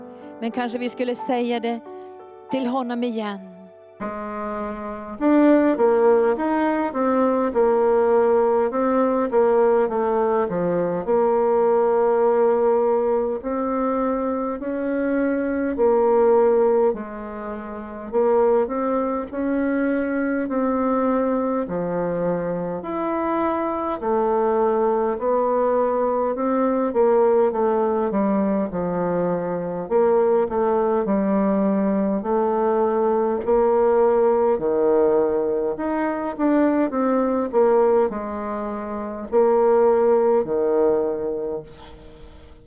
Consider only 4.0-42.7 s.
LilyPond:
\new Staff \with { instrumentName = "bassoon" } { \time 4/4 \tempo 4 = 51 gis4 d'8 ais8 dis'8 c'8 ais4 | c'8 ais8 a8 f8 ais2 | c'4 cis'4 ais4 gis4 | ais8 c'8 cis'4 c'4 f4 |
e'4 a4 b4 c'8 ais8 | a8 g8 f4 ais8 a8 g4 | a4 ais4 dis4 dis'8 d'8 | c'8 ais8 gis4 ais4 dis4 | }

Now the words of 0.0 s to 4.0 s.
Men kanske vi skulle säga det till honom igen